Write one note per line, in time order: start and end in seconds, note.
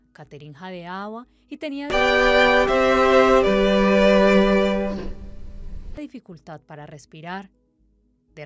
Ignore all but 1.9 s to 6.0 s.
1.90 2.67 B3
1.90 4.95 G4
1.90 2.66 D5
1.90 2.67 G5
2.67 3.44 C4
2.67 3.43 C5
2.67 3.42 E5
3.42 4.97 G3
3.42 4.95 B4
3.42 4.94 D5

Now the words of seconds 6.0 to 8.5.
dificultad para respirar. De